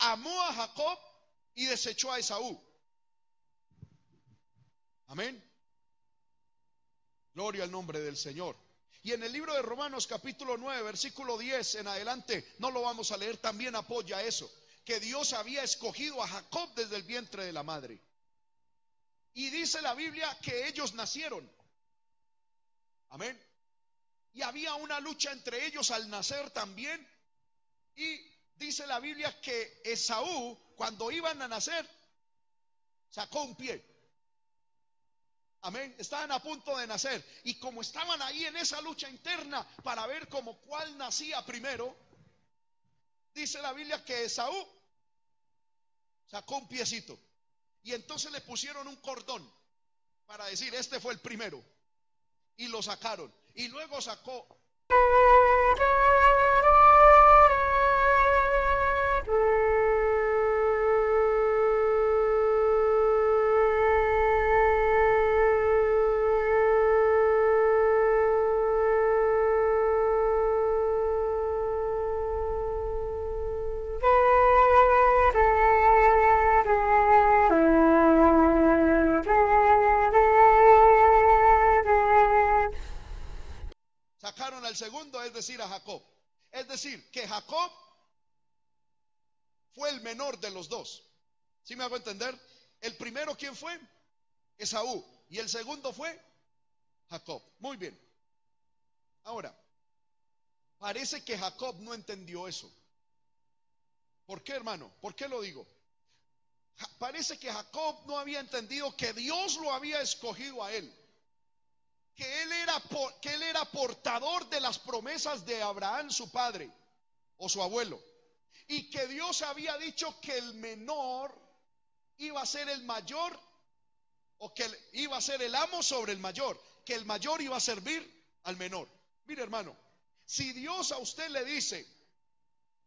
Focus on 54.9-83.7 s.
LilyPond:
\new Staff \with { instrumentName = "flute" } { \time 4/4 \tempo 4 = 69 b'4 cis''4 d''4 cis''4~ | cis''4 a'2.~ | a'1~ | a'1~ |
a'1~ | a'2 b'4. a'8~ | a'4 gis'4 e'2 | gis'4 a'2 gis'4 | }